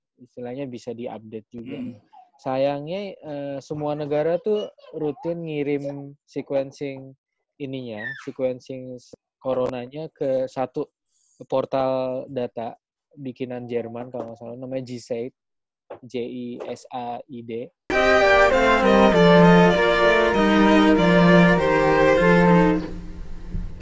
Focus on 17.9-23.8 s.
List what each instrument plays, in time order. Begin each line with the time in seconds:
17.90 cello C4 G4, flute D#5, violin G5
18.20 cello A#3, flute D5
18.49 cello A3 C4, flute C5, violin F5
18.82 cello G3, flute A#4, violin D#5
19.11 cello F3 F4, flute A4, violin D5
19.43 violin D#5
19.69 cello A#3, flute A#4, violin D5
20.02 cello A3
20.33 cello G3 D#4, violin D#5
20.95 cello F3 F4, violin D5
21.57 cello D#3 G4, violin C5
22.16 cello F3 F4, flute A4
22.46 cello D#4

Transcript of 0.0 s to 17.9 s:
Istilahnya bisa diupdate juga. Hmm. Sayangnya eh, semua negara tuh rutin ngirim sequencing ininya, sequencing coronanya ke satu portal data bikinan Jerman kalau nggak salah namanya GSAID, J I S A I D,